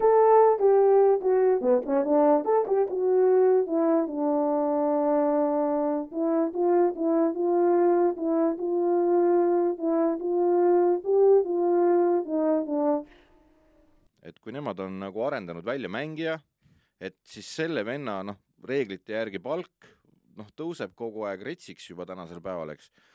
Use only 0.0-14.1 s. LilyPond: \new Staff \with { instrumentName = "horn" } { \time 4/4 \tempo 4 = 147 a'4. g'4. fis'4 | b8 cis'8 d'4 a'8 g'8 fis'4~ | fis'4 e'4 d'2~ | d'2. e'4 |
f'4 e'4 f'2 | e'4 f'2. | e'4 f'2 g'4 | f'2 dis'4 d'4 | }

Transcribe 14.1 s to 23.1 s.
et kui nemad on nagu arendanud välja mängija, et siis selle venna noh, reeglite järgi palk noh, tõuseb kogu aeg retsiks juba tänasel päeval, eks